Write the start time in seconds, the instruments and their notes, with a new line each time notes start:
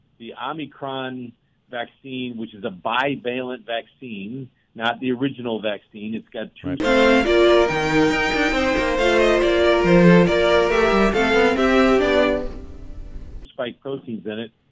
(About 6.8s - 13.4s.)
6.80 cello A3, viola C4, violin C5 F5
7.23 cello A#3, viola F4, violin A#4 D5
7.67 cello D#3, viola D#4, violin G5
8.10 cello D#4
8.34 cello D4
8.51 cello C4, violin C5
8.77 cello A#3
8.97 cello A3, viola F4, violin F5
9.19 violin D#5
9.41 cello A#3, violin D5
9.63 violin A#4
9.83 cello F3, violin C5
10.04 violin A4
10.25 cello A#3, violin A#4 D5
10.69 cello A3, viola G4, violin E5
10.91 cello G3
11.13 cello A3, viola C4, violin A4 F5
11.33 cello B3
11.56 cello C4, violin G4 E5
11.98 cello B3, viola D4, violin D5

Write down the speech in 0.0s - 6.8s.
the Omicron vaccine, which is a bivalent vaccine, not the original vaccine, it's got two Right.